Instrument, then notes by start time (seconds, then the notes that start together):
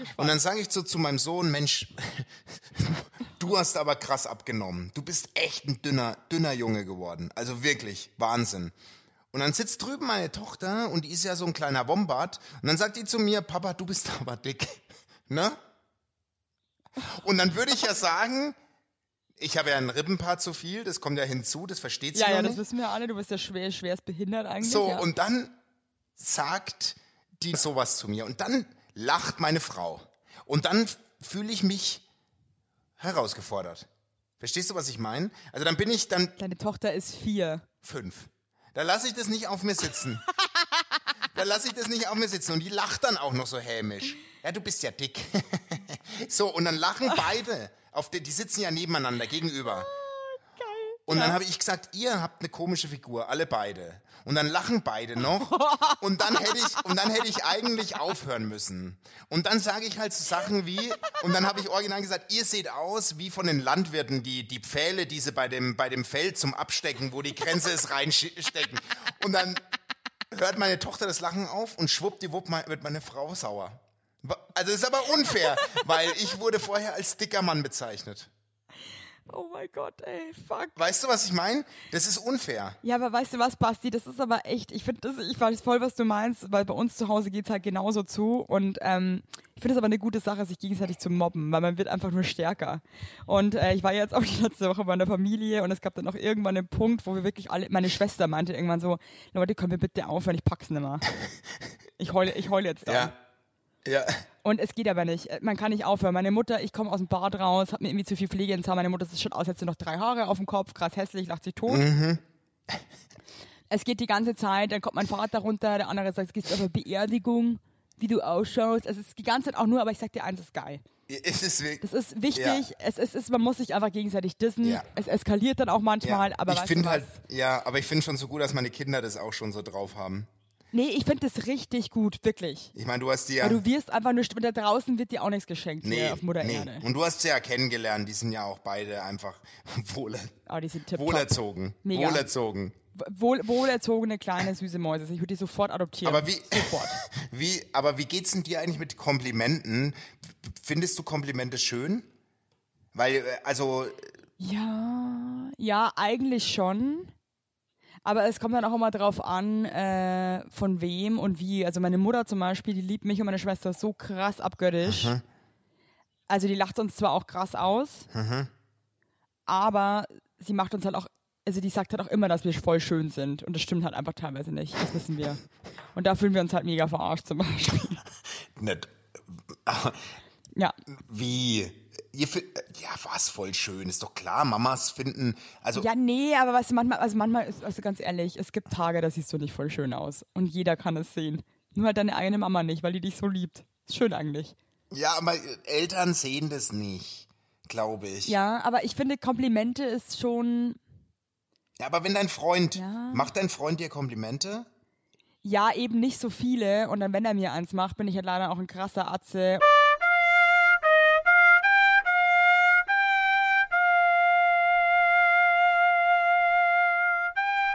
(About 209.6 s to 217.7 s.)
trumpet
209.60 D5
210.00 F5
210.82 D#5
211.25 F5
211.62 G5
212.05 F5
212.87 G5
213.70 F5
217.35 G5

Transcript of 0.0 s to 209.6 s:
und dann sage ich so zu meinem Sohn, Mensch, du hast aber krass abgenommen. Du bist echt ein dünner, dünner Junge geworden. Also wirklich, Wahnsinn. Und dann sitzt drüben meine Tochter und die ist ja so ein kleiner Wombat. Und dann sagt die zu mir, Papa, du bist aber dick. Ne? Und dann würde ich ja sagen, ich habe ja ein Rippenpaar zu viel, das kommt ja hinzu, das versteht sie Ja, ja, nicht. das wissen wir alle. Du bist ja schwer, schwerst behindert eigentlich. So, ja. und dann sagt die sowas zu mir. Und dann lacht meine Frau. Und dann fühle ich mich herausgefordert. Verstehst du, was ich meine? Also dann bin ich dann Deine Tochter ist vier. fünf. Da lasse ich das nicht auf mir sitzen. Da lasse ich das nicht auf mir sitzen. Und die lacht dann auch noch so hämisch. Ja, du bist ja dick. so, und dann lachen beide. Auf die, die sitzen ja nebeneinander, gegenüber. Und dann habe ich gesagt, ihr habt eine komische Figur, alle beide. Und dann lachen beide noch. Und dann hätte ich, und dann hätte ich eigentlich aufhören müssen. Und dann sage ich halt so Sachen wie, und dann habe ich original gesagt, ihr seht aus wie von den Landwirten, die, die Pfähle, die sie bei dem, bei dem Feld zum Abstecken, wo die Grenze ist, reinstecken. Und dann hört meine Tochter das Lachen auf und schwuppdiwupp wird meine Frau sauer. Also das ist aber unfair, weil ich wurde vorher als dicker Mann bezeichnet. Oh mein Gott, ey, fuck. Weißt du, was ich meine? Das ist unfair. Ja, aber weißt du was, Basti, das ist aber echt, ich finde das, ich weiß voll, was du meinst, weil bei uns zu Hause geht's halt genauso zu und ähm, ich finde es aber eine gute Sache, sich gegenseitig zu mobben, weil man wird einfach nur stärker. Und äh, ich war jetzt auch die letzte Woche bei einer Familie und es gab dann auch irgendwann einen Punkt, wo wir wirklich alle, meine Schwester meinte irgendwann so, Leute, können wir bitte aufhören, ich pack's nimmer. Ich heule, ich heule jetzt da. Ja. Ja. Und es geht aber nicht. Man kann nicht aufhören. Meine Mutter, ich komme aus dem Bad raus, habe mir irgendwie zu viel Pflege ins Haar. Meine Mutter sieht schon aus, hätte noch drei Haare auf dem Kopf, krass hässlich, lacht sich tot. Mhm. Es geht die ganze Zeit, dann kommt mein Vater runter, der andere sagt, gehst du auf eine Beerdigung, wie du ausschaust. Es ist die ganze Zeit auch nur, aber ich sag dir eins, ist geil. Es ist wirklich, Das ist wichtig. Ja. Es, ist, es ist, man muss sich einfach gegenseitig dissen. Ja. Es eskaliert dann auch manchmal, ja. aber ich finde halt, ja, aber ich finde schon so gut, dass meine Kinder das auch schon so drauf haben. Nee, ich finde das richtig gut, wirklich. Ich meine, du hast die ja. Weil du wirst einfach nur, da draußen wird dir auch nichts geschenkt nee, hier auf Mutter nee. Erde. Und du hast sie ja kennengelernt, die sind ja auch beide einfach wohl, Aber die sind wohlerzogen. Mega. Wohlerzogen. Wohl, wohlerzogene kleine süße Mäuse. Ich würde die sofort adoptieren. Aber wie, Sofort. wie, aber wie geht's denn dir eigentlich mit Komplimenten? Findest du Komplimente schön? Weil, äh, also, Ja, ja, eigentlich schon. Aber es kommt dann auch immer drauf an, äh, von wem und wie. Also meine Mutter zum Beispiel, die liebt mich und meine Schwester so krass abgöttisch. Also die lacht uns zwar auch krass aus, aber sie macht uns halt auch, also die sagt halt auch immer, dass wir voll schön sind. Und das stimmt halt einfach teilweise nicht. Das wissen wir. Und da fühlen wir uns halt mega verarscht zum Beispiel. nicht, Ja. wie, ihr, ja, was voll schön, ist doch klar, Mamas finden, also, Ja, nee, aber weißt du, manchmal, also manchmal, ist- also ganz ehrlich, es gibt Tage, da siehst du nicht voll schön aus. Und jeder kann es sehen. Nur halt deine eigene Mama nicht, weil die dich so liebt. Ist schön eigentlich. ja, aber Eltern sehen das nicht, glaube ich. Ja, aber ich finde, Komplimente ist schon, Ja, aber wenn dein Freund, Ja. macht dein Freund dir Komplimente? ja, eben nicht so viele. Und dann, wenn er mir eins macht, bin ich halt leider auch ein krasser Atze